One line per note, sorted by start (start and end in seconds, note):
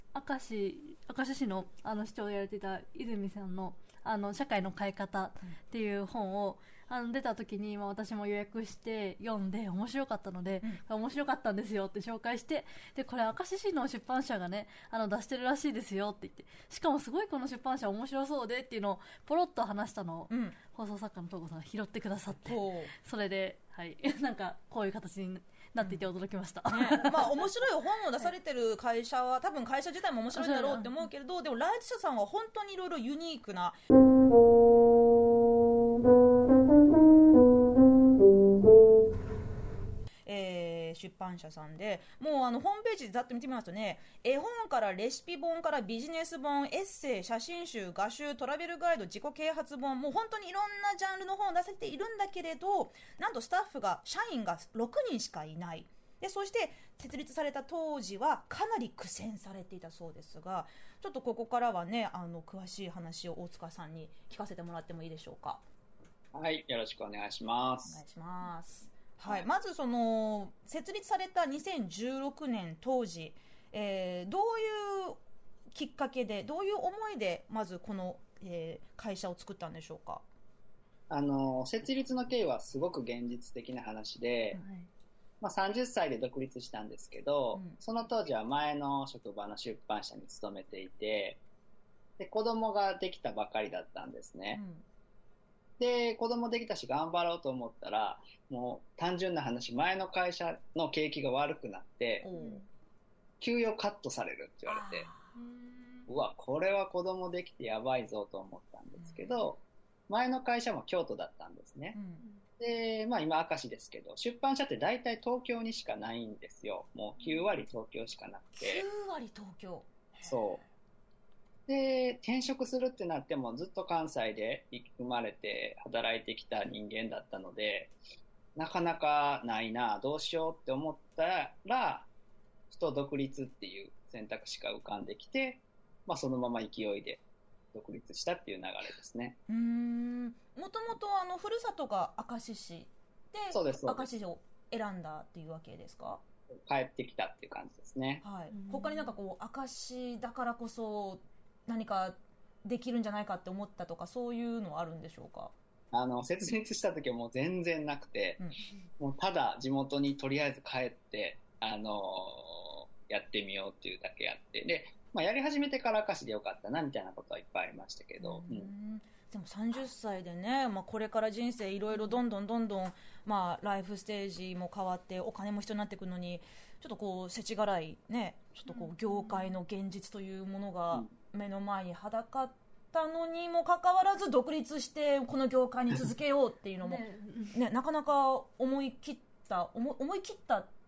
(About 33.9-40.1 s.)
33.90 34.30 C4
34.30 36.02 A#3
36.04 36.47 B3
36.48 36.68 C4
36.68 36.90 D4
36.92 37.33 D#4
37.33 37.75 B3
37.75 38.18 C4
38.19 38.62 G3
38.64 39.07 A3